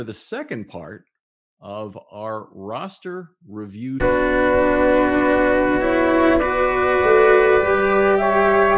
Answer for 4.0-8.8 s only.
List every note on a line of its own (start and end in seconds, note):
4.00 6.99 B3
4.00 5.80 D4
4.00 6.39 F#4
4.00 5.80 B4
5.80 6.40 E4
5.80 6.38 C#5
6.38 7.60 F#4
6.38 8.20 B4
6.38 8.17 D5
7.02 7.62 A3
7.60 8.78 G3
7.60 8.78 G4
8.17 8.78 C#5
8.17 8.77 E5